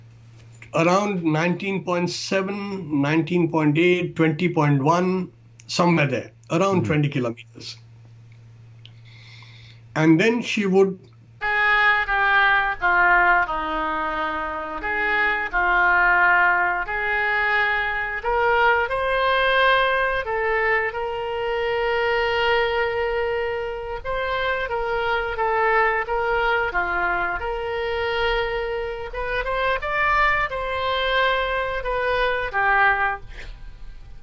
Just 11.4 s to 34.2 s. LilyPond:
\new Staff \with { instrumentName = "oboe" } { \time 4/4 \tempo 4 = 88 gis'4 g'4 f'4 dis'4~ | dis'4 gis'4 f'2 | gis'2 ais'4 c''4~ | c''4 a'4 ais'2~ |
ais'2~ ais'8 c''4 ais'8~ | ais'8 a'4 ais'4 f'4 ais'8~ | ais'2 b'8 c''8 d''4 | c''2 b'4 g'4 | }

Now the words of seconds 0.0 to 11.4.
Around 19.7, 19.8, 20.1, somewhere there, around mm-hmm. 20 kilometers. And then she would,